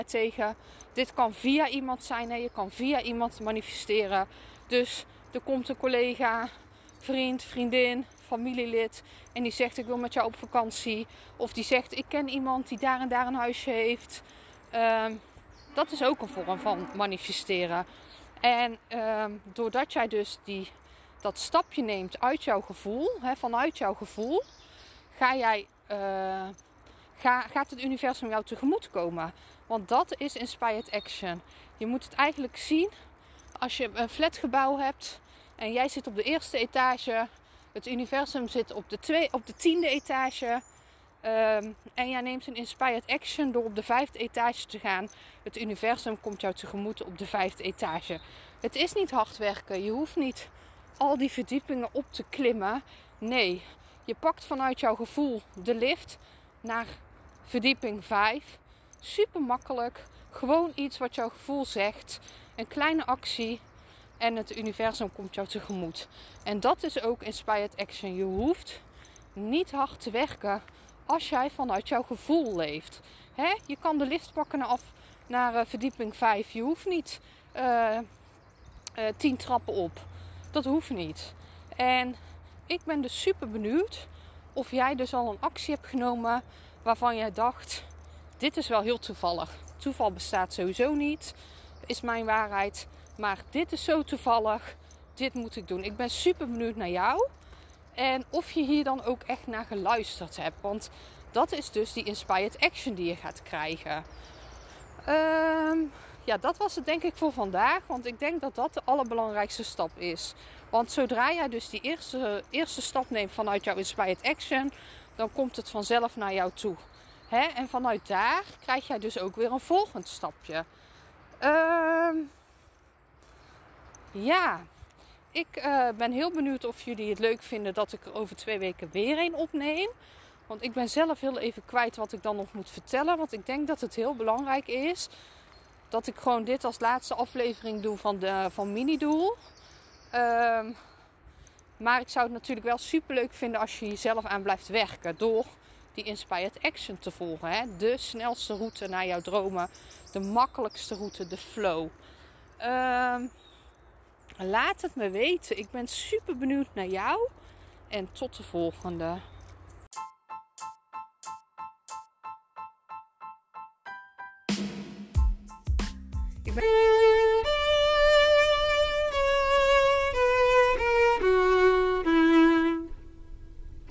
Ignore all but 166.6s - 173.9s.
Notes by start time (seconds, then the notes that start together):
166.60 A4
167.44 D5
169.11 C#5
170.13 B4
170.78 A#4
171.20 F#4
172.04 E4